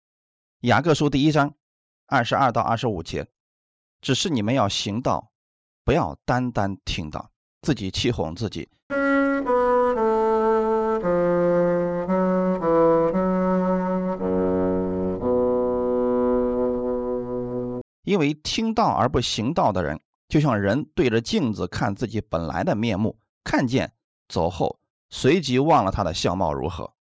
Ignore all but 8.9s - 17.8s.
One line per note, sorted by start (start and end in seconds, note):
8.90 9.41 C#4
9.45 9.94 B3
9.94 11.00 A3
11.01 12.06 F3
12.06 12.59 F#3
12.59 13.12 E3
13.12 14.17 F#3
14.18 15.19 F#2
15.19 17.81 B2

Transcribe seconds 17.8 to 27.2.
因为听到而不行道的人，就像人对着镜子看自己本来的面目，看见走后，随即忘了他的相貌如何。